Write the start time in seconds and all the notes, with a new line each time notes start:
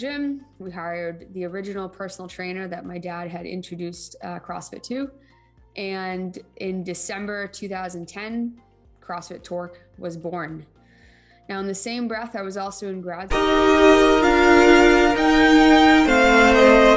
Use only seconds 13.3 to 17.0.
13.30 D#4 G4 A#4 D#5
14.20 D4 F4 F5
15.14 D#4 G5
16.05 A3 C4 C5 F5
16.54 D#5